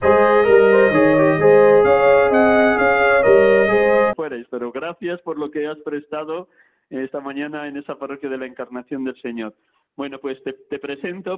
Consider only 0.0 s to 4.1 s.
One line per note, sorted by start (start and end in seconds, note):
0.01 0.47 G#3
0.01 0.44 G#4
0.01 0.47 C5
0.01 1.83 D#5
0.44 0.91 G3
0.44 0.90 A#4
0.44 0.71 A#4
0.71 0.91 C5
0.91 1.37 D#3
0.91 1.16 G#4
0.91 1.37 C#5
1.17 1.40 G4
1.39 1.84 G#3
1.39 3.22 G#4
1.39 1.84 C5
1.83 2.29 C#4
1.83 2.29 C#5
1.83 2.30 F5
2.29 2.75 C4
2.29 2.75 D#5
2.29 2.78 F#5
2.77 3.24 C#4
2.77 3.69 C#5
2.77 3.22 F5
3.22 3.68 G3
3.22 3.68 A#4
3.22 4.13 D#5
3.68 4.13 G#3
3.68 4.13 G#4
3.68 4.13 C5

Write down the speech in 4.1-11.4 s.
fuerais, pero gracias por lo que has prestado esta mañana en esa parroquia de la Encarnación del Señor. Bueno, pues te, te presento